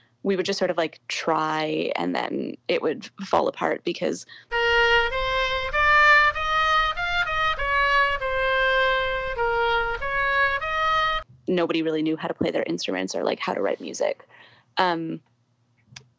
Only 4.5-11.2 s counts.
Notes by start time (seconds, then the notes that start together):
4.51 A#4
5.10 C5
5.72 D5
6.33 D#5
6.95 F5
7.25 D#5
7.57 C#5
8.20 C5
9.36 A#4
10.00 C#5
10.60 D#5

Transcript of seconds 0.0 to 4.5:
we would just sort of like try, and then it would fall apart because